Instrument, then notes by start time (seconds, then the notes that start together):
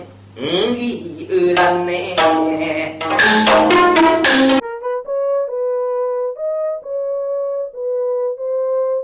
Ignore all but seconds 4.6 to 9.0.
horn
4.60 A#4
4.81 B4
5.05 C#5
5.48 B4
6.36 D#5
6.82 C#5
7.73 B4
8.37 C5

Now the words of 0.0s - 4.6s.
五里二人呢。